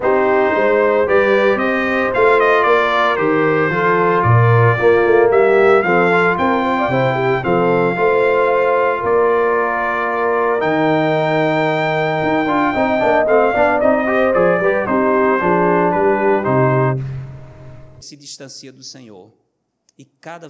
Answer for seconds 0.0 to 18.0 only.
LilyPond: <<
  \new Staff \with { instrumentName = "trumpet" } { \time 4/4 \tempo 4 = 113 c''2 d''4 dis''4 | f''8 dis''8 d''4 c''2 | d''2 e''4 f''4 | g''2 f''2~ |
f''4 d''2. | g''1~ | g''4 f''4 dis''4 d''4 | c''2 b'4 c''4 | }
  \new Staff \with { instrumentName = "horn" } { \time 4/4 g'4 c''4 b'4 c''4~ | c''4 ais'2 a'4 | ais'4 f'4 g'4 a'4 | ais'8 c''16 d''16 c''8 g'8 a'4 c''4~ |
c''4 ais'2.~ | ais'1 | dis''4. d''4 c''4 b'8 | g'4 gis'4 g'2 | }
  \new Staff \with { instrumentName = "trombone" } { \time 4/4 dis'2 g'2 | f'2 g'4 f'4~ | f'4 ais2 c'8 f'8~ | f'4 e'4 c'4 f'4~ |
f'1 | dis'2.~ dis'8 f'8 | dis'8 d'8 c'8 d'8 dis'8 g'8 gis'8 g'8 | dis'4 d'2 dis'4 | }
  \new Staff \with { instrumentName = "tuba" } { \time 4/4 c'4 gis4 g4 c'4 | a4 ais4 dis4 f4 | ais,4 ais8 a8 g4 f4 | c'4 c4 f4 a4~ |
a4 ais2. | dis2. dis'8 d'8 | c'8 ais8 a8 b8 c'4 f8 g8 | c'4 f4 g4 c4 | }
>>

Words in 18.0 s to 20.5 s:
se distancia do Senhor e cada